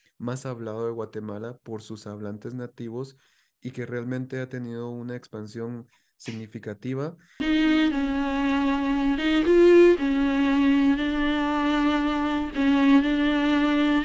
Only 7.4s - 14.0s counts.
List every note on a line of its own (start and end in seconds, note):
7.40 7.91 D#4
7.91 9.18 C#4
9.18 9.43 D#4
9.45 9.97 F4
9.98 10.97 C#4
10.97 12.50 D4
12.55 13.02 C#4
13.02 14.05 D4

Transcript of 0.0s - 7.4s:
más hablado de Guatemala por sus hablantes nativos y que realmente ha tenido una expansión significativa